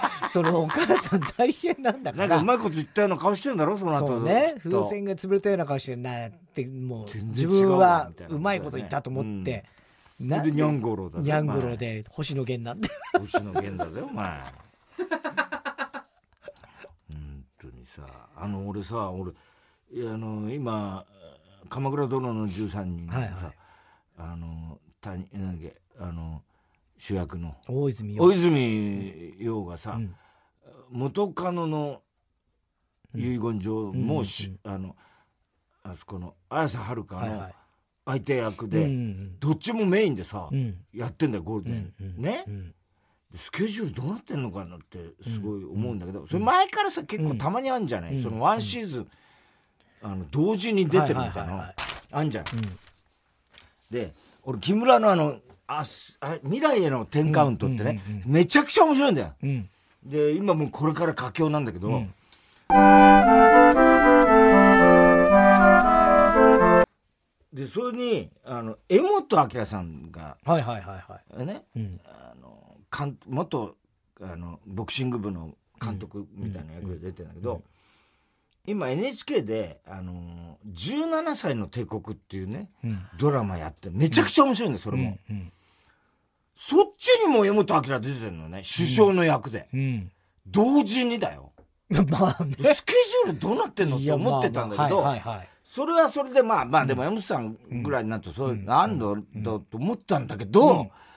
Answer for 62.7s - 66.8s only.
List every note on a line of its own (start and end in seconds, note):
62.70 63.25 G3
62.70 63.21 D4
62.70 63.25 B4
62.70 63.20 G5
63.20 63.51 A3
63.20 63.46 C4
63.20 63.75 A4
63.20 63.72 F5
63.50 63.73 B3
63.50 63.74 D4
63.73 63.99 C4
63.73 63.99 E4
63.73 64.25 G4
63.73 64.76 E5
63.99 64.26 B3
63.99 64.25 D4
64.25 64.50 A3
64.25 65.28 C4
64.25 65.28 A4
64.50 64.76 G3
64.77 65.29 F3
64.77 65.81 D5
65.28 65.80 G3
65.28 66.31 B3
65.34 65.59 G4
65.59 65.82 F4
65.81 66.32 G#3
65.81 66.59 E4
65.81 66.05 E5
66.05 66.31 D5
66.32 66.58 A3
66.32 66.58 C4
66.32 66.84 C5
66.58 66.84 F3
66.58 66.84 A3
66.58 66.84 A4